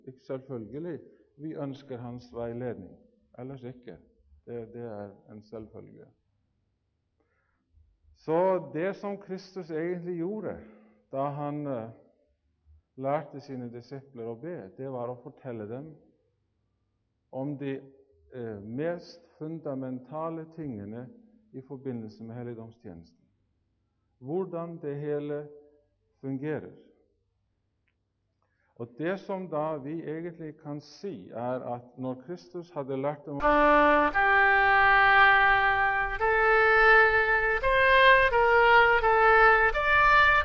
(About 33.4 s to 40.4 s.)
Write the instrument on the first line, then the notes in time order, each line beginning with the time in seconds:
oboe
33.40 D4
34.13 G4
36.19 A4
37.62 C5
38.31 A#4
39.01 A4
39.73 D5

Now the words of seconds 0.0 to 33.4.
selvfølgelig, vi ønsker hans veiledning. Ellers ikke. Det, det er en selvfølge. Så det som Kristus egentlig gjorde da han uh, lærte sine disipler å be, det var å fortelle dem om de uh, mest fundamentale tingene i forbindelse med helligdomstjenesten. Hvordan det hele fungerer. Og Det som da vi egentlig kan si, er at når Kristus hadde lært dem